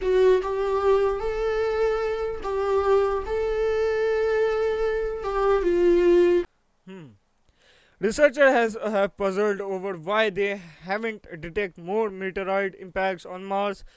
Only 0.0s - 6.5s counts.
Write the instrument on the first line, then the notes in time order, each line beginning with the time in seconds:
viola
0.01 F#4
0.42 G4
1.20 A4
2.43 G4
3.25 A4
5.23 G4
5.62 F4